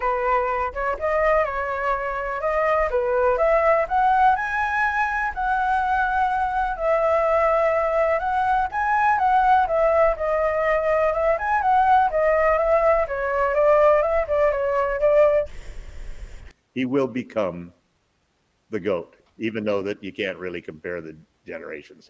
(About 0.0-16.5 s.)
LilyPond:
\new Staff \with { instrumentName = "flute" } { \time 4/4 \tempo 4 = 124 b'4. cis''8 dis''4 cis''4~ | cis''4 dis''4 b'4 e''4 | fis''4 gis''2 fis''4~ | fis''2 e''2~ |
e''4 fis''4 gis''4 fis''4 | e''4 dis''2 e''8 gis''8 | fis''4 dis''4 e''4 cis''4 | d''4 e''8 d''8 cis''4 d''4 | }